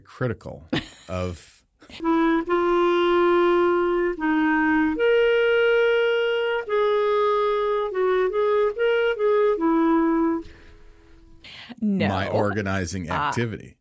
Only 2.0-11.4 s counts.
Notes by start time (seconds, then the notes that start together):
2.00 E4
2.47 F4
4.17 D#4
4.96 A#4
6.66 G#4
7.91 F#4
8.29 G#4
8.75 A#4
9.16 G#4
9.57 E4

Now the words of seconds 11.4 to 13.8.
no. my organizing activity.